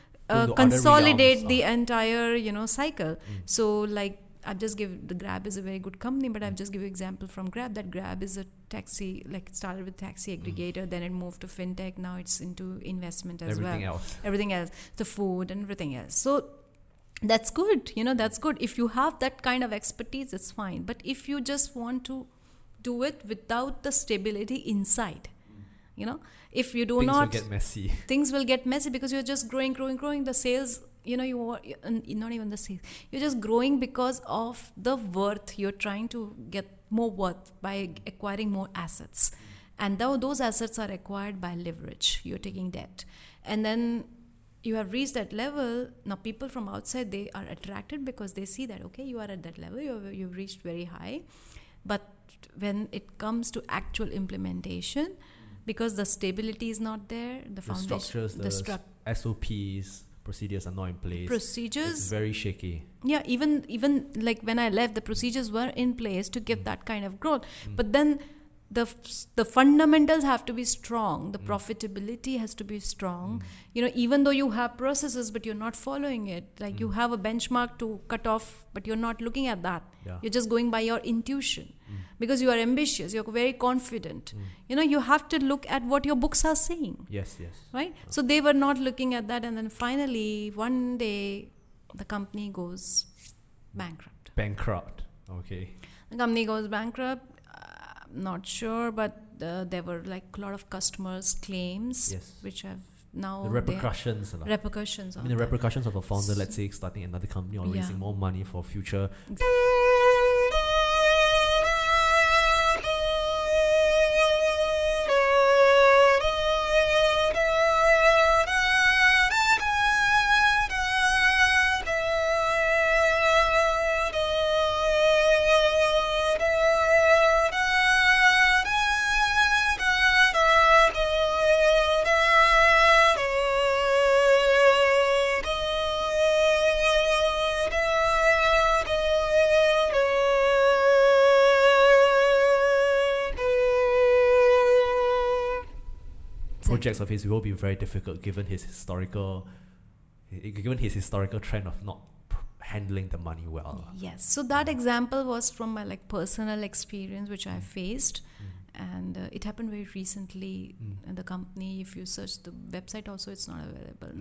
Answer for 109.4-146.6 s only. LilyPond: \new Staff \with { instrumentName = "violin" } { \time 4/4 \tempo 4 = 53 b'4 dis''4 e''4 dis''4~ | dis''4 cis''4 dis''4 e''4 | fis''8. a''16 gis''4 fis''4 e''4~ | e''4 dis''2 e''4 |
fis''4 gis''4 fis''8 e''8 dis''4 | e''4 cis''2 dis''4~ | dis''4 e''4 dis''4 cis''4~ | cis''2 b'2 | }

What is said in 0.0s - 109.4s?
uh, consolidate the entire you know cycle Mm. so like i've just give the grab is a very good company but i've just give example from grab that grab is a taxi like it started with taxi mm-hmm. aggregator then it moved to fintech now it's into investment as well. Everything else. everything else the food and everything else. So that's good you know that's good. If you have that kind of expertise it's fine. But if you just want to do it without the stability inside you know if you do Things not will get messy. things will get messy because you're just growing growing growing. The sales you know you are not even the sales you're just growing because of the worth. You're trying to get more worth by acquiring more assets. And though those assets are acquired by leverage. You're taking debt. And then you have reached that level. Now people from outside they are attracted because they see that okay you are at that level. You've, you've reached very high. But when it comes to actual implementation because the stability is not there. The The foundation, structures, the, the s- struct SOPs, procedures are not in place. procedures. It's very shaky. yeah, even even like when I left, the procedures were in place to give that kind of growth. Mm. But then the f- the fundamentals have to be strong. The Mm. profitability has to be strong. Mm. You know, even though you have processes, but you're not following it. Like you Mm. have a benchmark to cut off, but you're not looking at that. Yeah. You're just going by your intuition Mm. because you are ambitious. You're very confident. Mm. You know, you have to look at what your books are saying Yes, yes. right so they were not looking at that and then finally one day the company goes bankrupt Bankrupt. Okay. the company goes bankrupt not sure but uh, there were like a lot of customers claims Yes. which have now the repercussions. repercussions I mean, the that. repercussions of a founder, let's say, starting another company or Yeah. raising more money for future Exactly.